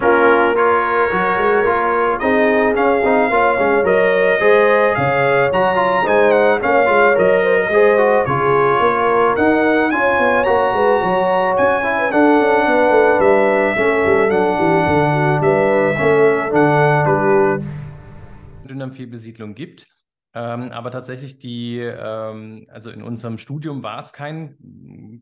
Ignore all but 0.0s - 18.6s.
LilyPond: <<
  \new Staff \with { instrumentName = "trumpet" } { \time 4/4 \tempo 4 = 109 ais'4 cis''2. | dis''4 f''2 dis''4~ | dis''4 f''4 ais''4 gis''8 fis''8 | f''4 dis''2 cis''4~ |
cis''4 fis''4 gis''4 ais''4~ | ais''4 gis''4 fis''2 | e''2 fis''2 | e''2 fis''4 b'4 | }
  \new Staff \with { instrumentName = "horn" } { \time 4/4 f'4 ais'2. | gis'2 cis''2 | c''4 cis''2 c''4 | cis''4. c''16 ais'16 c''4 gis'4 |
ais'2 cis''4. b'8 | cis''4.~ cis''16 b'16 a'4 b'4~ | b'4 a'4. g'8 a'8 fis'8 | b'4 a'2 g'4 | }
  \new Staff \with { instrumentName = "trombone" } { \time 4/4 cis'4 f'4 fis'4 f'4 | dis'4 cis'8 dis'8 f'8 cis'8 ais'4 | gis'2 fis'8 f'8 dis'4 | cis'8 f'8 ais'4 gis'8 fis'8 f'4~ |
f'4 dis'4 f'4 fis'4~ | fis'4. e'8 d'2~ | d'4 cis'4 d'2~ | d'4 cis'4 d'2 | }
  \new Staff \with { instrumentName = "tuba" } { \time 4/4 ais2 fis8 gis8 ais4 | c'4 cis'8 c'8 ais8 gis8 fis4 | gis4 cis4 fis4 gis4 | ais8 gis8 fis4 gis4 cis4 |
ais4 dis'4 cis'8 b8 ais8 gis8 | fis4 cis'4 d'8 cis'8 b8 a8 | g4 a8 g8 fis8 e8 d4 | g4 a4 d4 g4 | }
>>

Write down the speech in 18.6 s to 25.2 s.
Dünndarmfehlbesiedlung gibt. Ähm, aber tatsächlich die, ähm, also in unserem Studium war es kein,